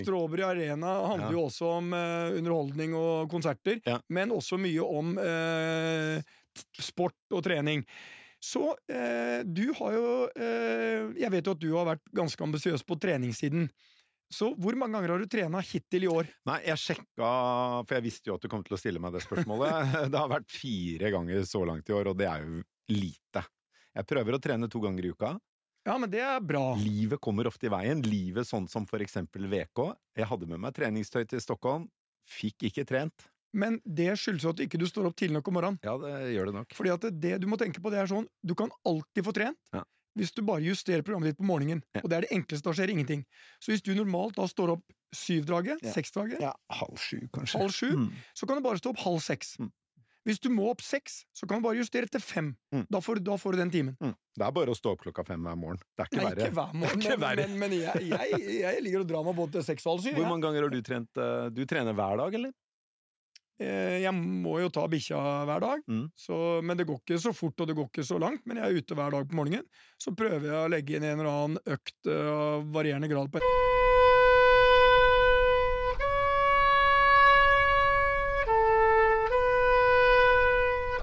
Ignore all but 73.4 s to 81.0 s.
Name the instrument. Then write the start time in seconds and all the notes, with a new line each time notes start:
oboe
73.40 B4
75.99 C#5
78.46 A4
79.30 B4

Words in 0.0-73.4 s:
Strawberry Arena, handler Ja. jo også om uh, underholdning og konserter, Ja. men også mye om uh, sport og trening. Så uh, du har jo eh, Jeg vet jo at du har vært ganske ambisiøs på treningssiden. Så hvor mange ganger har du trena hittil i år? Nei, jeg sjekka, for jeg visste jo at du kom til å stille meg det spørsmålet. Det har vært fire ganger så langt i år, og det er jo lite. Jeg prøver å trene to ganger i uka. Ja, men det er bra. Livet kommer ofte i veien. Livet sånn som for eksempel VK. Jeg hadde med meg treningstøy til Stockholm. Fikk ikke trent. Men det skyldes jo at ikke du står opp tidlig nok om morgenen. Ja, det gjør det nok. Fordi at det du må tenke på, det er sånn Du kan alltid få trent Ja. Hvis du bare justerer programmet ditt på morgenen. Ja. Og det er det enkleste. Da skjer ingenting. Så hvis du normalt da står opp syvdraget, Ja. seksdraget, Ja, halv sju, kanskje. halv sju, Mm. så kan du bare stå opp halv seks. Mm. Hvis du må opp seks, så kan du bare justere til fem. Mm. Da, får, da får du den timen. Mm. Det er bare å stå opp klokka fem hver morgen. Det er ikke Nei, verre. ikke hver morgen, ikke men, verre. men, men jeg, jeg, jeg ligger og drar meg både til seks og halv syv. Hvor mange ganger har du trent? eh, Du trener hver dag, eller? Eh, Jeg må jo ta bikkja hver dag, Mm. så, men det går ikke så fort og det går ikke så langt. Men jeg er ute hver dag på morgenen. Så prøver jeg å legge inn en eller annen økt eh, av varierende grad på